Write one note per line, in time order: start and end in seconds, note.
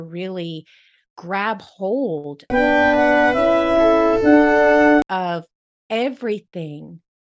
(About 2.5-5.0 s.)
2.50 3.34 B3
2.50 3.35 D4
2.50 3.77 B4
2.50 2.95 G5
2.96 3.33 F#5
3.33 4.19 C#4
3.33 4.19 E4
3.33 4.18 E5
3.79 5.02 A4
4.21 5.02 D4
4.21 5.02 F#5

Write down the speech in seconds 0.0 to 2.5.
really grab hold